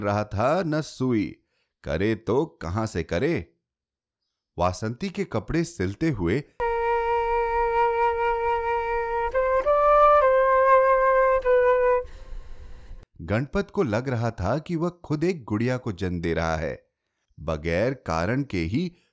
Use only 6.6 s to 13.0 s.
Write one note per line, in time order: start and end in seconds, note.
6.60 9.30 A#4
9.33 9.63 C5
9.64 10.21 D5
10.21 11.41 C5
11.43 12.03 B4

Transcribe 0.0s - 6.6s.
रहा था, न सुई। करे तो कहाँ से करे? वासंती के कपड़े सिलते हुए